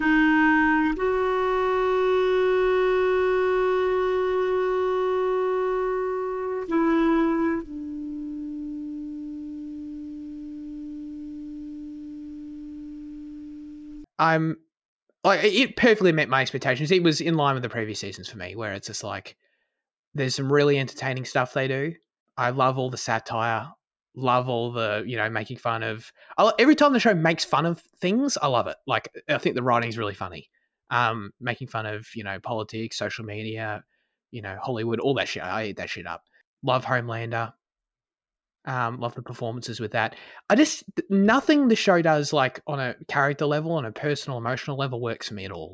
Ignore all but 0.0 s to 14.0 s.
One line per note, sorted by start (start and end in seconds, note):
0.00 0.94 D#4
0.95 6.67 F#4
6.68 7.62 E4
7.62 14.04 D4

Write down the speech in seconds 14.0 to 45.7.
I'm like it perfectly met my expectations. It was in line with the previous seasons for me, where it's just like there's some really entertaining stuff they do. I love all the satire, love all the you know making fun of. I, every time the show makes fun of things, I love it. Like I think the writing's really funny. Um, making fun of you know politics, social media, you know Hollywood, all that shit. I eat that shit up. Love Homelander. Um, love the performances with that. I just nothing the show does like on a character level, on a personal, emotional level, works for me at all.